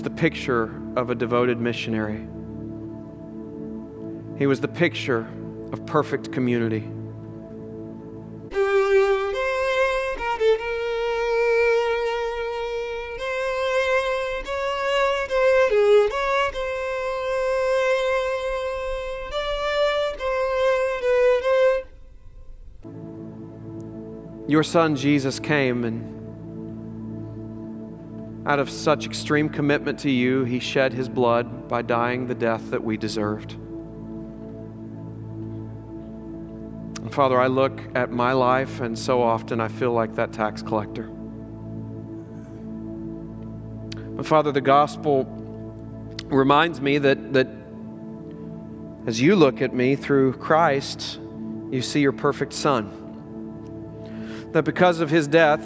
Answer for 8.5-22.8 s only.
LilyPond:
\new Staff \with { instrumentName = "violin" } { \time 4/4 \tempo 4 = 144 g'2 c''2 | ais'8 a'8 ais'2.~ | ais'2.~ ais'16 c''8.~ | c''2~ c''16 cis''4.~ cis''16~ |
cis''16 c''4 gis'4 cis''4 c''8.~ | c''1~ | c''2 d''2 | c''2 b'4 c''4 | }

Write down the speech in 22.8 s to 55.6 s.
your son Jesus came and out of such extreme commitment to you, he shed his blood by dying the death that we deserved. And Father, I look at my life, and so often I feel like that tax collector. But Father, the gospel reminds me that, that as you look at me through Christ, you see your perfect Son. That because of his death